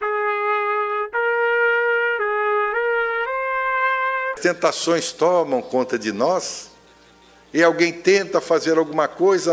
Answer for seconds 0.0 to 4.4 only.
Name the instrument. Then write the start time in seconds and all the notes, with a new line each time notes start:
trumpet
0.00 G#4
1.13 A#4
2.19 G#4
2.73 A#4
3.25 C5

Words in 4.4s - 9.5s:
tentações tomam conta de nós, e alguém tenta fazer alguma coisa,